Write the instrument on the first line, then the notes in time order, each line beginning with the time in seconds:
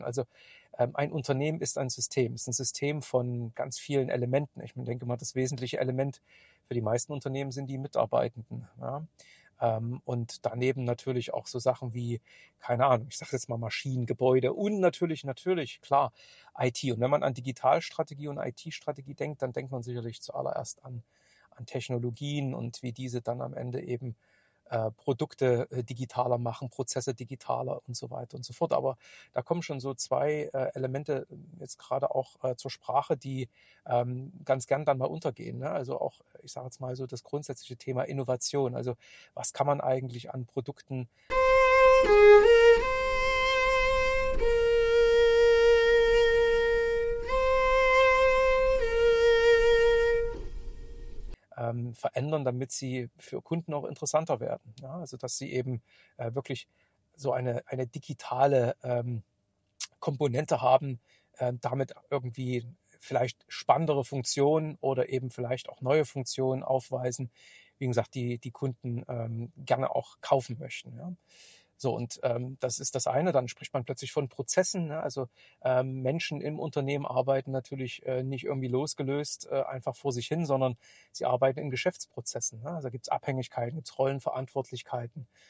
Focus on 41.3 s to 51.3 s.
viola
41.30 C5
42.05 G#4
42.44 A#4
42.81 C5
44.39 A#4
47.28 C5
48.80 A#4